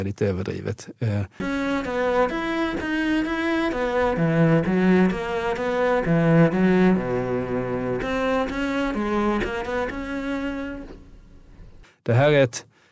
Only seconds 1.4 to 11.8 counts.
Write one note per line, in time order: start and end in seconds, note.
1.40 1.85 C#4
1.85 2.29 B3
2.29 2.76 E4
2.80 3.25 D#4
3.25 3.72 E4
3.72 4.16 B3
4.16 4.63 E3
4.66 5.10 F#3
5.10 5.56 A#3
5.56 6.03 B3
6.05 6.52 E3
6.52 6.96 F#3
6.96 8.00 B2
8.02 8.48 C4
8.49 8.94 C#4
8.94 9.41 G#3
9.44 9.65 A#3
9.65 9.88 B3
9.90 10.83 C#4